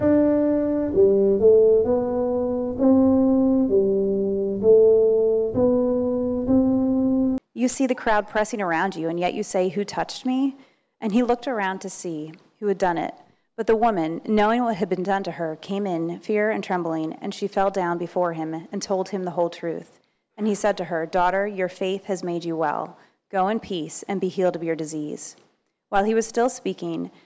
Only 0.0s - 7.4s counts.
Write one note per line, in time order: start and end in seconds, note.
0.00 0.92 D4
0.94 1.39 G3
1.39 1.84 A3
1.84 2.76 B3
2.78 3.68 C4
3.68 4.61 G3
4.61 5.53 A3
5.54 6.46 B3
6.47 7.38 C4